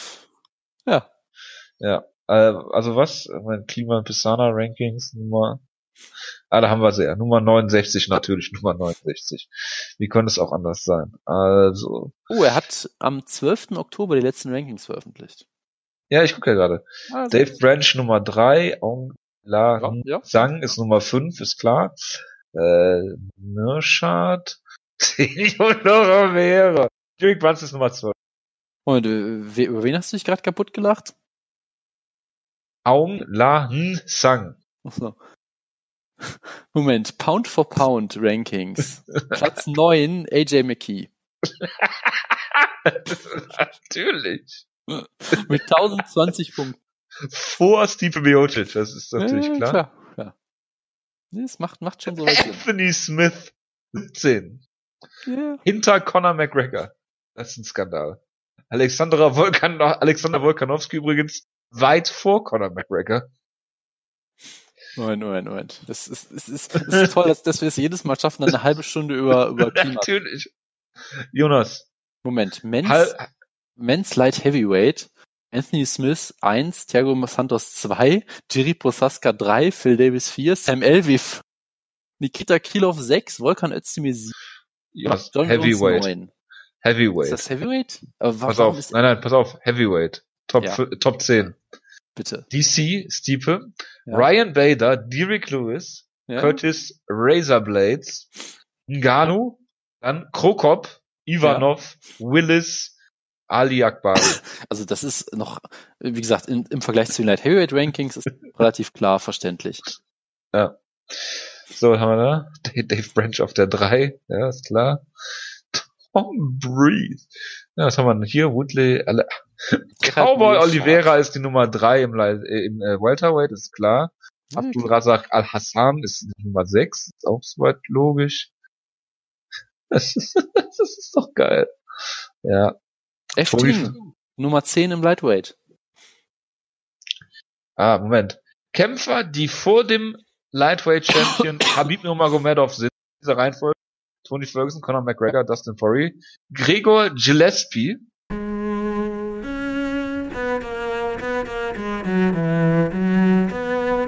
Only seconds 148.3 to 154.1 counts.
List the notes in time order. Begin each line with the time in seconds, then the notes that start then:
148.30 G#3
149.43 C#4
150.33 B3
150.61 A#3
151.20 B3
151.46 A#3
151.76 G#3
152.04 F#3
152.33 E3
152.92 F#3
153.50 B3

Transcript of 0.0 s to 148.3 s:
Ja. Ja, äh, also was? Mein Klima Pessana Rankings Nummer. Ah, da haben wir sie ja. Nummer 69 natürlich, Nummer 69. Wie könnte es auch anders sein? Also, Oh, er hat am 12. Oktober die letzten Rankings veröffentlicht. Ja, ich gucke ja gerade. Also, Dave Branch Nummer 3, Ong La Ja, ja. Sang ist Nummer 5, ist klar. Äh, Nurshad, Senio Romero. Derek Brunson ist Nummer 12. Moment, äh, we- über wen hast du dich gerade kaputt gelacht? Aung La N Sang. Achso. Moment, Pound for Pound Rankings. Platz 9, AJ McKee. natürlich. Mit 1020 Punkten. Vor Steve Miocic, das ist natürlich Ja, klar. klar. klar. Nee, Das macht, macht schon so Sinn. Anthony Smith, 17. Ja. Hinter Conor McGregor. Das ist ein Skandal. Alexandra Volkan Alexander Volkanowski übrigens weit vor Conor McGregor. Moment, Moment, Moment. Das ist, es ist, es ist toll, dass, dass wir es jedes Mal schaffen, eine halbe Stunde über, über Klima. Natürlich. Jonas, Moment, Men's, Hal Men's Light Heavyweight. Anthony Smith 1, Thiago Santos 2, Jiri Prosaska 3, Phil Davis 4, Sam Elviv, Nikita Krylov 6, Volkan Özdemir 7, Jonas, John Heavyweight. Jones 9. Ist Heavyweight. das Heavyweight? Pass auf. Ist, Nein, nein, pass auf. Heavyweight. Top, Ja. Top 10. bitte. DC, Stiepe, Ja. Ryan Bader, Derek Lewis, Ja? Curtis Razorblades, Ngannou, dann Krokop, Ivanov, Willis, Ali Akbar. Also das ist noch, wie gesagt, im, im Vergleich zu den Light Heavyweight Rankings ist relativ klar verständlich. Ja. So, was haben wir da? Dave Branch auf der 3. Ja, ist klar. Tom Breeze. Ja, was haben wir denn hier? Woodley, alle. Cowboy Oliveira ist die Nummer 3 im, äh, im äh, Welterweight, ist klar. Abdul Razak Al-Hassan ist die Nummer 6, ist auch soweit logisch. Das ist, das ist doch geil. Ja. Eftin, Nummer 10 im Lightweight. Ah, Moment. Kämpfer, die vor dem Lightweight Champion Habib Nurmagomedov sind, in dieser Reihenfolge. Tony Ferguson, Conor McGregor, Dustin Poirier, Gregor Gillespie,